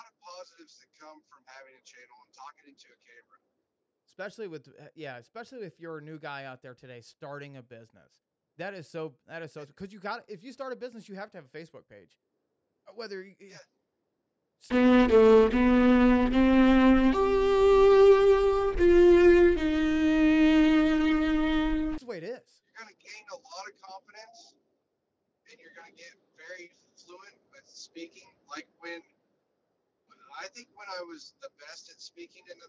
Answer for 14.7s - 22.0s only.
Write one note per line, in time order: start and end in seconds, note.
14.71 15.09 B3
15.09 15.50 A3
15.51 16.31 B3
16.31 17.12 C4
17.12 18.74 G4
18.78 19.56 F4
19.56 21.98 D#4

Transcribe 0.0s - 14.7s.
of positives that come from having a channel and talking into a camera. especially with yeah especially if you're a new guy out there today starting a business that is so that is so because you got if you start a business you have to have a facebook page Uh, whether you, Yeah. it's